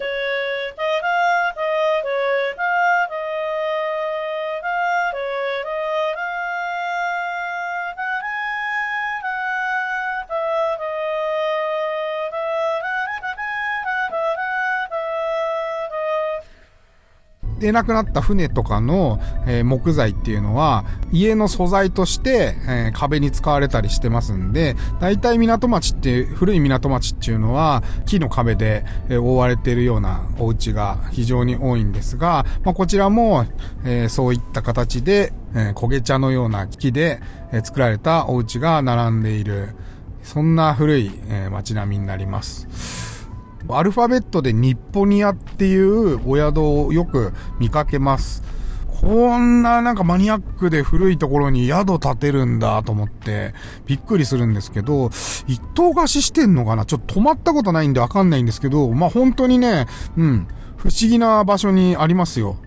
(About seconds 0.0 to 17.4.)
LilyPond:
\new Staff \with { instrumentName = "clarinet" } { \time 4/4 \tempo 4 = 117 cis''4. dis''8 f''4 dis''4 | cis''4 f''4 dis''2~ | dis''4 f''4 cis''4 dis''4 | f''2.~ f''8 fis''8 |
gis''2 fis''2 | e''4 dis''2. | e''4 fis''8 gis''16 fis''16 gis''4 fis''8 e''8 | fis''4 e''2 dis''4 | }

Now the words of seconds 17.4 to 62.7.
てなくなった船とかの、えー、木材っていうのは、家の素材として、えー、壁に使われたりしてますんで、大体港町って、古い港町っていうのは、木の壁で、えー、覆われているようなお家が非常に多いんですが、まあ、こちらも、え、そういった形で、え、焦げ茶のような木で、え、作られたお家が並んでいる。そんな古い、えー、街並みになります。アルファベットでニッポニアっていうお宿をよく見かけます。こんななんかマニアックで古いところに宿建てるんだと思ってびっくりするんですけど、一棟貸ししてんのかな？ちょっと泊まったことないんでわかんないんですけど、まあ、本当にね、うん、不思議な場所にありますよ。